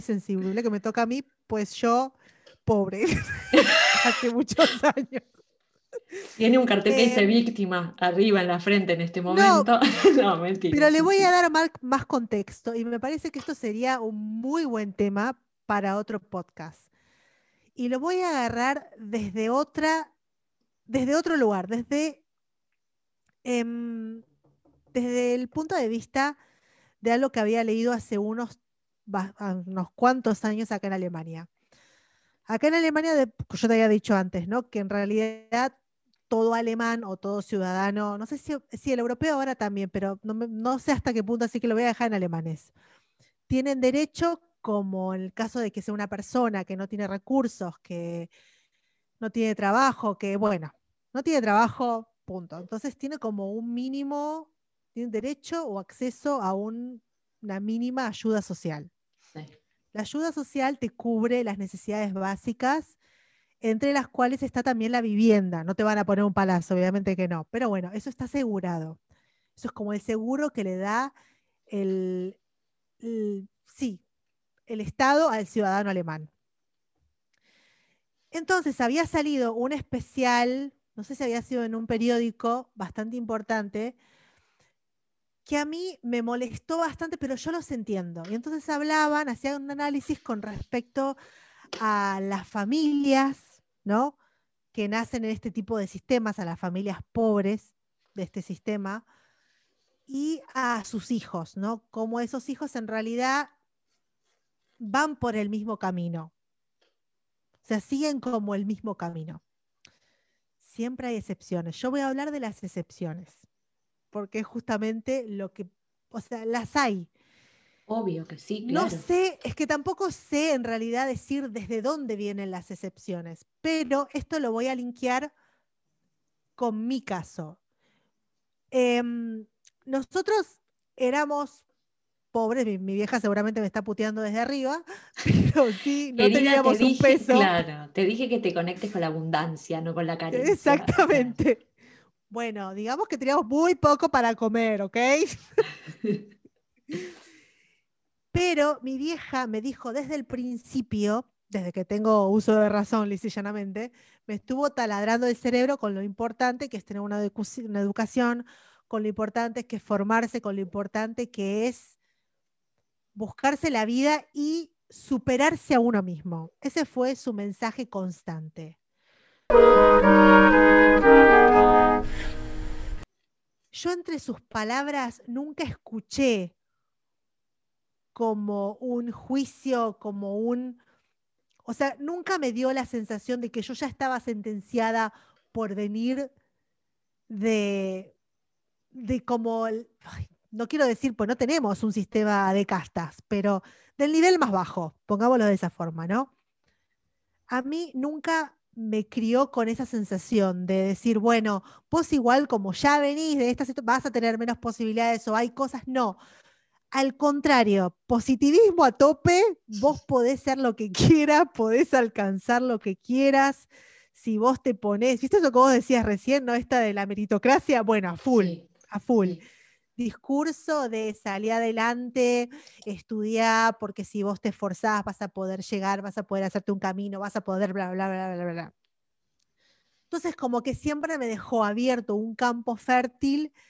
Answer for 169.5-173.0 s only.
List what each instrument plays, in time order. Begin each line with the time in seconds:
169.50 bassoon A#3, oboe D#4, clarinet G#4, flute B4
169.74 bassoon G#3
170.01 bassoon G3, clarinet D#4, oboe A#4, flute C#5
170.50 bassoon G#3, oboe G#4, flute B4
171.01 bassoon D#3, clarinet C#4, oboe G4, flute A#4
171.27 clarinet B3, flute G#4
171.52 bassoon G#2, oboe D#4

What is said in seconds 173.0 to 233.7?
Yo entre sus palabras nunca escuché como un juicio, como un... O sea, nunca me dio la sensación de que yo ya estaba sentenciada por venir de, de como, no quiero decir, pues no tenemos un sistema de castas, pero del nivel más bajo, pongámoslo de esa forma, ¿no? A mí nunca me crió con esa sensación de decir, bueno, vos igual como ya venís de esta situación, vas a tener menos posibilidades o hay cosas, no. Al contrario, positivismo a tope, vos podés ser lo que quieras, podés alcanzar lo que quieras. Si vos te ponés, ¿viste eso que vos decías recién, no? Esta de la meritocracia, bueno, a full, Sí, a full. sí. Discurso de salir adelante, estudiar, porque si vos te esforzás vas a poder llegar, vas a poder hacerte un camino, vas a poder bla, bla, bla, bla, bla. Entonces, como que siempre me dejó abierto un campo fértil